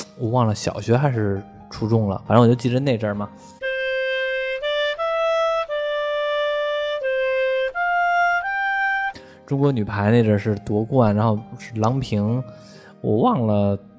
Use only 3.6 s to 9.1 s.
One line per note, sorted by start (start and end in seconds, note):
3.61 4.61 C5
4.61 4.96 D5
4.97 5.66 E5
5.68 7.01 D5
7.01 7.70 C5
7.74 8.42 F5
8.42 9.11 G5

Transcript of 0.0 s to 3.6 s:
我忘了小学还是初中了，反正我就记着那阵儿嘛。